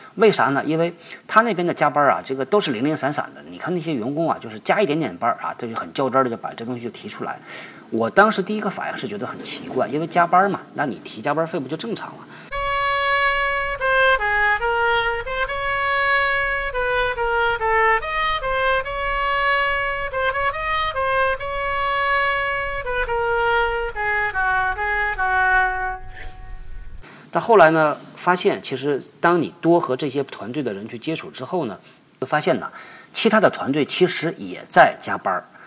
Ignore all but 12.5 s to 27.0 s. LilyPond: \new Staff \with { instrumentName = "oboe" } { \time 4/4 \tempo 4 = 142 cis''2. c''4 | gis'4 ais'4. c''8 cis''4~ | cis''2 b'4 ais'4 | a'4 dis''4 c''4 cis''4~ |
cis''2 c''8 cis''8 dis''4 | c''4 cis''2.~ | cis''8 b'8 ais'2 gis'4 | fis'4 gis'4 fis'2 | }